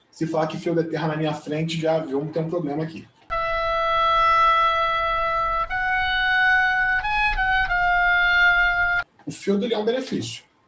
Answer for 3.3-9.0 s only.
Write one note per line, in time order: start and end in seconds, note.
3.30 5.66 E5
5.69 7.03 F#5
7.03 7.36 G#5
7.36 7.69 F#5
7.69 9.03 F5